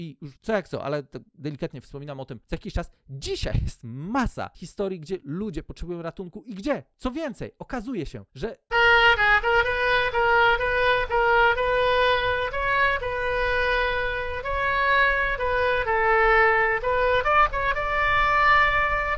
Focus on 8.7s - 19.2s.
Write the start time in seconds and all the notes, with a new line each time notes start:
8.71 A#4
9.17 G#4
9.42 A#4
9.64 B4
10.12 A#4
10.58 B4
11.09 A#4
11.55 B4
12.51 C#5
13.01 B4
14.43 C#5
15.38 B4
15.85 A4
16.82 B4
17.23 D5
17.51 C#5
17.75 D5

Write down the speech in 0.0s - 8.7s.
I już co jak co, ale delikatnie wspominam o tym co jakiś czas. Dzisiaj jest masa historii, gdzie ludzie potrzebują ratunku i gdzie, co więcej, okazuje się, że